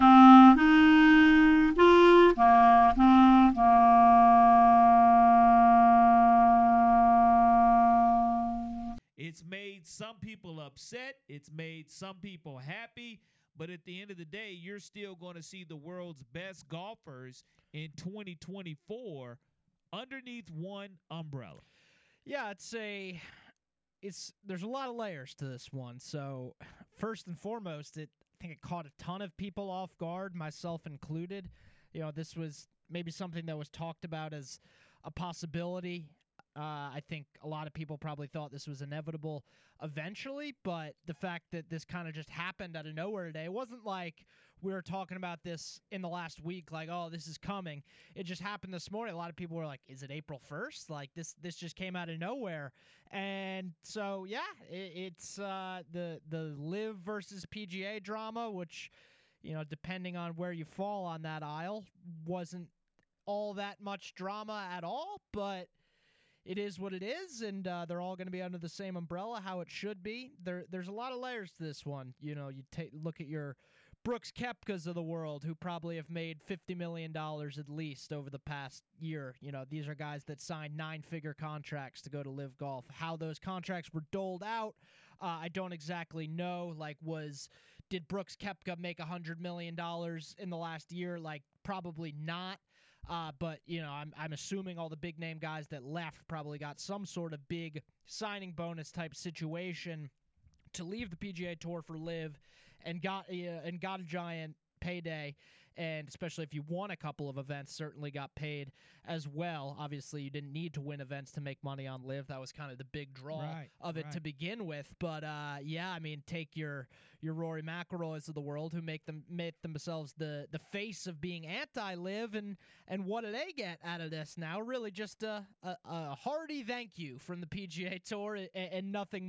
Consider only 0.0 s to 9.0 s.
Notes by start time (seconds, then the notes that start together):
0.00 C4
0.55 D#4
1.76 F4
2.35 A#3
2.95 C4
3.52 A#3